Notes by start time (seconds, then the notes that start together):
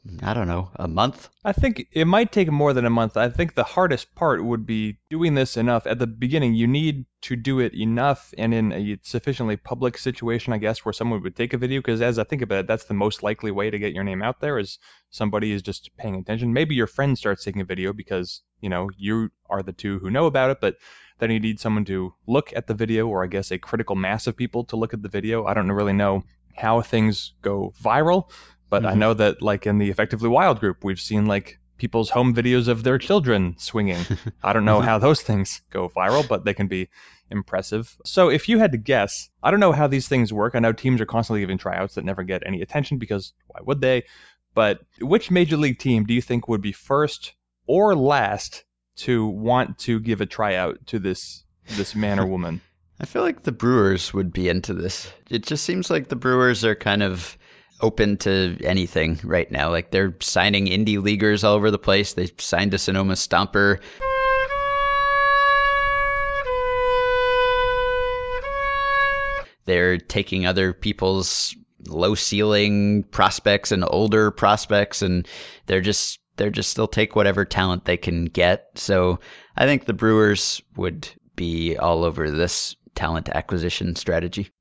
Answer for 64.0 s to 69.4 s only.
64.00 C5
64.48 C#5
66.45 B4
68.42 C#5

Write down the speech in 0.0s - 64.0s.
I don't know, a month. I think it might take more than a month. I think the hardest part would be doing this enough. At the beginning, you need to do it enough and in a sufficiently public situation, I guess, where someone would take a video. Because as I think about it, that's the most likely way to get your name out there is somebody is just paying attention. Maybe your friend starts taking a video because, you know, you are the two who know about it, but then you need someone to look at the video or I guess a critical mass of people to look at the video. I don't really know how things go viral. But mm-hmm. I know that, like in the Effectively Wild group, we've seen like people's home videos of their children swinging. I don't know mm-hmm. how those things go viral, but they can be impressive. So if you had to guess, I don't know how these things work. I know teams are constantly giving tryouts that never get any attention because why would they? But which major league team do you think would be first or last to want to give a tryout to this this man or woman? I feel like the Brewers would be into this. It just seems like the Brewers are kind of open to anything right now. Like they're signing indie leaguers all over the place. They signed a Sonoma Stomper.